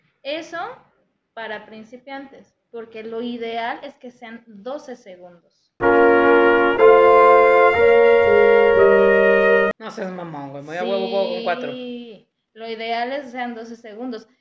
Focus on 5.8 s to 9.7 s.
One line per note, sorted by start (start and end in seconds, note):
5.80 6.77 A#3
5.80 6.79 C#4
5.80 6.77 F4
5.80 6.78 A#4
6.77 7.75 A3
6.77 7.73 F4
6.77 7.75 C5
6.77 8.74 F5
7.73 8.24 A#3
7.73 9.70 A#4
7.73 9.71 C#5
8.24 8.74 G#3
8.74 9.71 G3
8.74 9.71 D#5